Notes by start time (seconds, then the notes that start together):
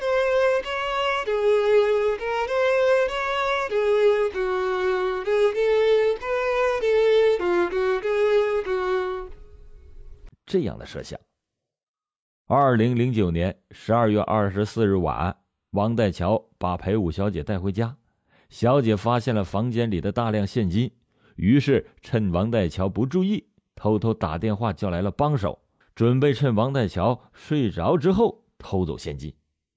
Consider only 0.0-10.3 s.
0.00 C5
0.64 C#5
1.25 G#4
2.18 A#4
2.47 C5
3.08 C#5
3.69 G#4
4.34 F#4
5.24 G#4
5.54 A4
6.21 B4
6.80 A4
7.39 F4
7.71 F#4
8.02 G#4
8.65 F#4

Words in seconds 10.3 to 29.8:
这样的设想：二零零九年十二月二十四日晚，王代桥把陪舞小姐带回家，小姐发现了房间里的大量现金。于是，趁王代桥不注意，偷偷打电话叫来了帮手，准备趁王代桥睡着之后偷走现金。